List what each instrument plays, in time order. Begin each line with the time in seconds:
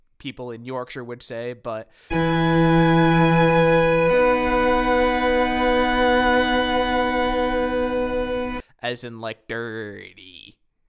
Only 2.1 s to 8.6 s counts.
2.10 cello E3, viola E4, violin B4 G#5
4.09 cello B3, viola D#4, violin F#5